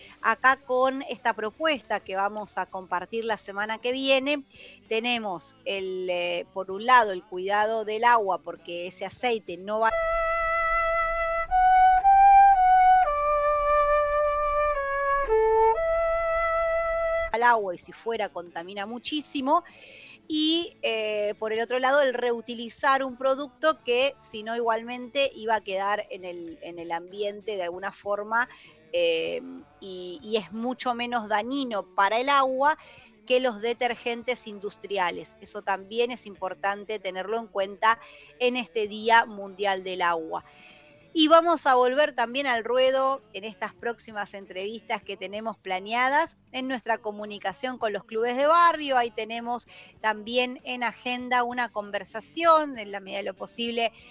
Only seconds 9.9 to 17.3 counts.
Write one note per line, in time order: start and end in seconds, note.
9.90 11.47 E5
11.48 12.00 F#5
12.02 12.54 G5
12.54 13.04 F#5
13.04 14.74 D5
14.74 15.26 C#5
15.28 15.74 A4
15.74 17.30 E5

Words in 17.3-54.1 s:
al agua y si fuera contamina muchísimo y eh, por el otro lado el reutilizar un producto que si no igualmente iba a quedar en el, en el ambiente de alguna forma eh, y, y es mucho menos dañino para el agua que los detergentes industriales. Eso también es importante tenerlo en cuenta en este Día Mundial del Agua. Y vamos a volver también al ruedo en estas próximas entrevistas que tenemos planeadas en nuestra comunicación con los clubes de barrio. Ahí tenemos también en agenda una conversación, en la medida de lo posible,